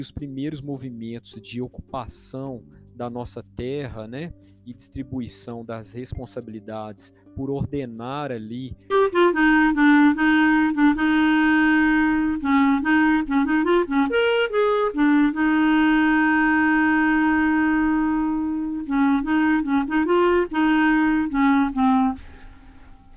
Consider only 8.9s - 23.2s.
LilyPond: \new Staff \with { instrumentName = "clarinet" } { \time 4/4 \tempo 4 = 145 g'8 f'8 dis'4 d'4 dis'4~ | dis'8 d'8 dis'2.~ | dis'8 cis'4 dis'4 cis'8 dis'8 f'8 | cis'8 ais'4 gis'4 d'4 dis'8~ |
dis'1~ | dis'1 | cis'4 dis'4 cis'8 dis'8 f'4 | dis'2 cis'4 c'4 | }